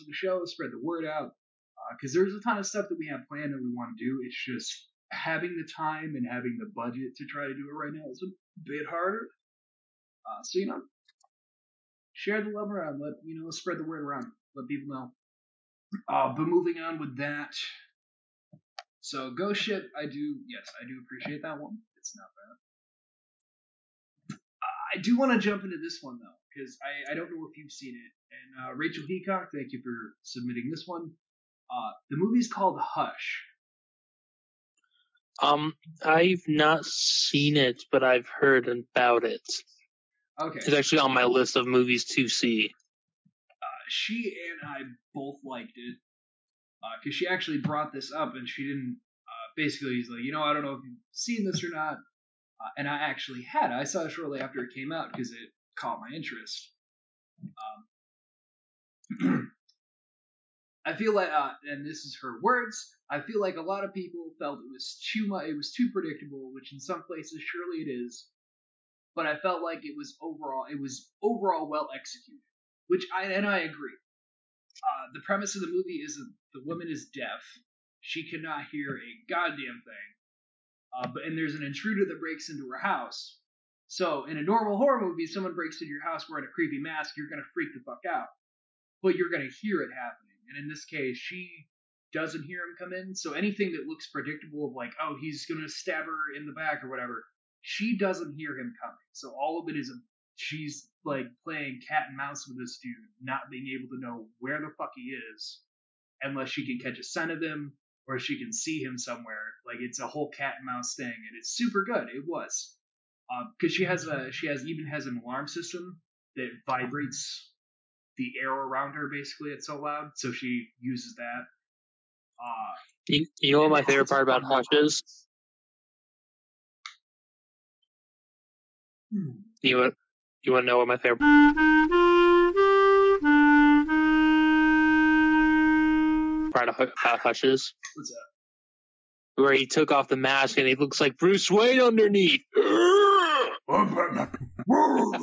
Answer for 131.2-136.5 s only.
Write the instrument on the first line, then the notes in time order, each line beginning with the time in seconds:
clarinet
131.20 D4
131.53 D#4
131.88 F4
132.53 G4
133.20 D4
133.85 D#4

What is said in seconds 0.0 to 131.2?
the show, spread the word out, because there's a ton of stuff that we have planned that we want to do. It's just having the time and having the budget to try to do it right now is a bit harder. Uh, so you know, share the love around, let you know, let's spread the word around, let people know. Uh, but moving on with that, so Ghost Ship, I do yes, I do appreciate that one. It's not bad. I do want to jump into this one though, because I, I don't know if you've seen it. And uh, Rachel Heacock, thank you for submitting this one. Uh, the movie's called Hush. Um, I've not seen it, but I've heard about it. Okay, It's actually on my list of movies to see. she and I both liked it because she actually brought this up and she didn't. Uh, basically, he's like, you know, I don't know if you've seen this or not, uh, and I actually had. I saw it shortly after it came out because it caught my interest. Um, I feel like, uh, and this is her words. I feel like a lot of people felt it was too much. It was too predictable, which in some places surely it is. But I felt like it was overall, it was overall well executed, which I and I agree. Uh, the premise of the movie is that the woman is deaf. She cannot hear a goddamn thing. Uh, but and there's an intruder that breaks into her house. So in a normal horror movie, someone breaks into your house wearing a creepy mask, you're gonna freak the fuck out. But you're gonna hear it happening. And in this case, she doesn't hear him come in. So anything that looks predictable of like, oh, he's gonna stab her in the back or whatever, she doesn't hear him coming. So all of it is a she's like playing cat and mouse with this dude, not being able to know where the fuck he is, unless she can catch a scent of him or she can see him somewhere. Like it's a whole cat and mouse thing, and it's super good. It was because she has a she has even has an alarm system that vibrates the air around her. Basically, it's so loud, so she uses that. Uh, You, you know what my favorite part about Hush is? You want you want to know what my favorite